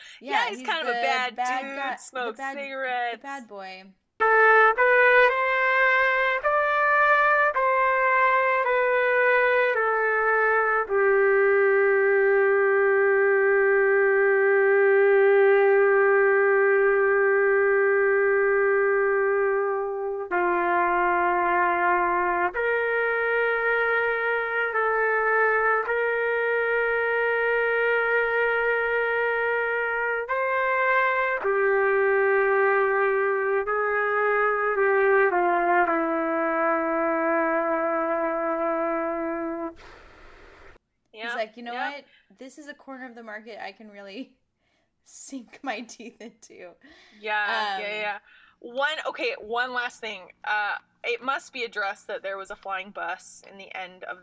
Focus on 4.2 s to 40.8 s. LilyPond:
\new Staff \with { instrumentName = "trumpet" } { \time 4/4 \tempo 4 = 54 a'8 b'8 c''4 d''4 c''4 | b'4 a'4 g'2~ | g'1~ | g'2~ g'8 f'4.~ |
f'8 ais'2 a'4 ais'8~ | ais'2.~ ais'8 c''8~ | c''8 g'2 gis'4 g'8 | f'8 e'2.~ e'8 | }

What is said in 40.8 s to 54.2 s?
Yeah. He's like, you know yep. what? This is a corner of the market I can really sink my teeth into. Yeah, um, yeah, yeah. One okay, one last thing. Uh, it must be addressed that there was a flying bus in the end of